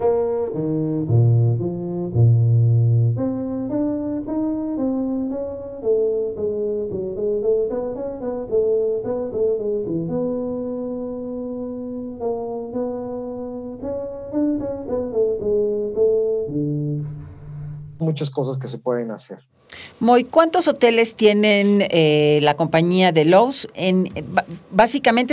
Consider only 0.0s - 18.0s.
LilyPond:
\new Staff \with { instrumentName = "tuba" } { \time 4/4 \tempo 4 = 113 ais4 dis4 ais,4 f4 | ais,2 c'4 d'4 | dis'4 c'4 cis'4 a4 | gis4 fis8 gis8 a8 b8 cis'8 b8 |
a4 b8 a8 gis8 e8 b4~ | b2. ais4 | b2 cis'4 d'8 cis'8 | b8 a8 gis4 a4 d4 | }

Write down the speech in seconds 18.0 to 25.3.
muchas cosas que se pueden hacer. Moy, ¿cuántos hoteles tienen eh, la compañía de Lowe's? En, básicamente